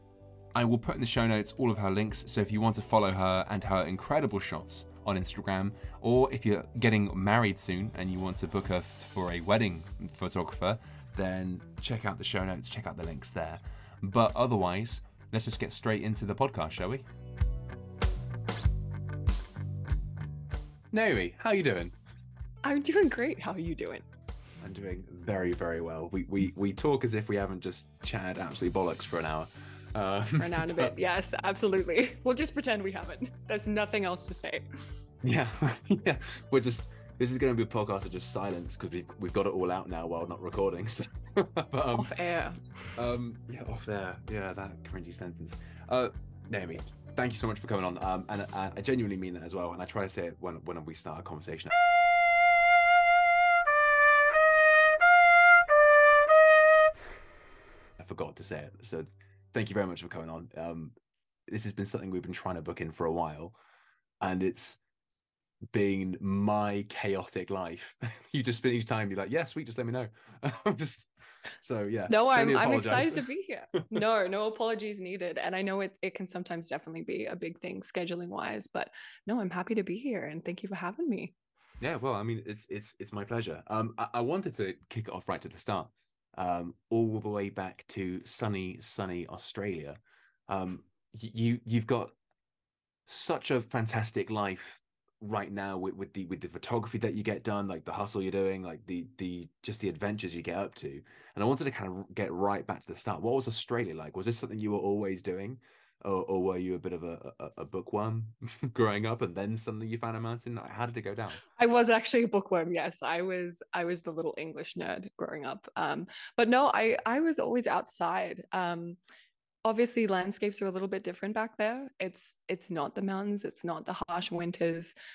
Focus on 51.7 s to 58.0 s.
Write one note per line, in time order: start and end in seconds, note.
51.70 53.65 F5
53.65 54.31 D5
54.32 54.98 D#5
55.00 55.66 F5
55.68 56.27 D5
56.27 56.93 D#5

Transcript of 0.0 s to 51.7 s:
I will put in the show notes all of her links, so if you want to follow her and her incredible shots on Instagram, or if you're getting married soon and you want to book her for a wedding photographer, then check out the show notes, check out the links there. But otherwise, let's just get straight into the podcast, shall we? Naomi, how are you doing? I'm doing great. How are you doing? I'm doing very, very well. We we, we talk as if we haven't just chatted absolutely bollocks for an hour. Um, for an hour and a bit. Yes, absolutely. We'll just pretend we haven't. There's nothing else to say. Yeah, yeah. We're just this is going to be a podcast of just silence because we've, we've got it all out now while not recording. So, but, um, off air. Um, yeah, off air. Yeah, that cringy sentence. Uh, Naomi, thank you so much for coming on. Um, and I, I genuinely mean that as well. And I try to say it when when we start a conversation.